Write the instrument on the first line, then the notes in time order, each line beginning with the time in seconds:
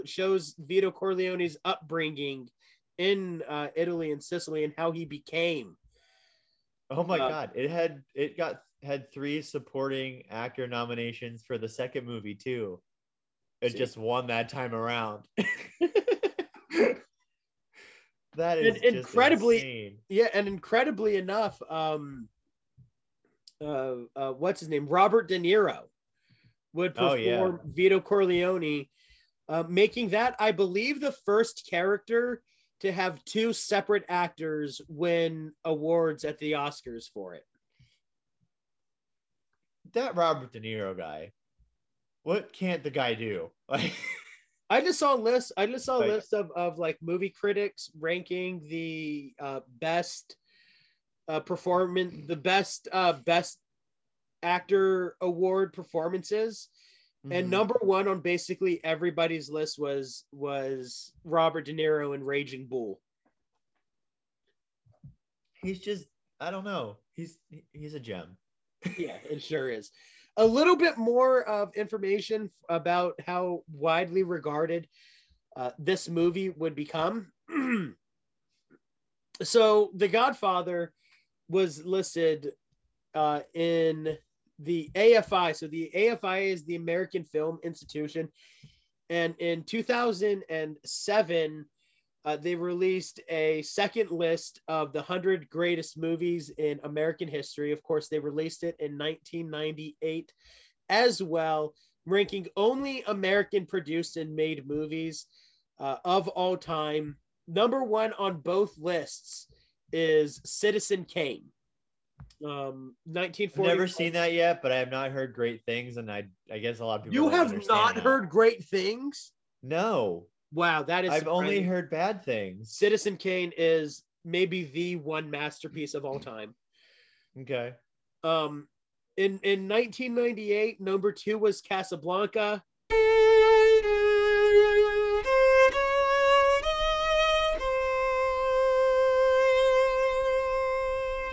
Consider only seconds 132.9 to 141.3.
violin
132.90 A4
133.82 G#4
135.24 C5
135.72 C#5
136.62 D#5
137.59 C5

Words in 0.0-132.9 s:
It shows Vito Corleone's upbringing in uh, Italy and Sicily and how he became. Oh my Uh, god, it had it got had three supporting actor nominations for the second movie too. It See? just won that time around. that is And just incredibly- insane. Yeah, and incredibly enough, um, uh, uh, what's his name? Robert De Niro would Oh, perform yeah. Vito Corleone, uh, making that, I believe, the first character to have two separate actors win awards at the Oscars for it. That Robert De Niro guy. What can't the guy do? Like, I just saw a list. I just saw a Like- list of, of like movie critics ranking the uh, best uh, performance, the best uh, best actor award performances. And mhm. number one on basically everybody's list was was Robert De Niro in Raging Bull. he's just I don't know. He's he's a gem. Yeah, it sure is. A little bit more of information about how widely regarded uh, this movie would become. so, The Godfather was listed uh, in the AFI. So, the AFI is the American Film Institution. And in 2007, uh, they released a second list of the 100 greatest movies in American history. Of course, they released it in 1998 as well, ranking only American produced and made movies uh, of all time. Number one on both lists is Citizen Kane. Um, 1940. Never seen that yet, but I have not heard great things, and I I guess a lot of people. You have not that. heard great things. No, Wow, that is. I've only heard bad things. Citizen Kane is maybe the one masterpiece of all time. Okay. Um, in in 1998, number two was Casablanca,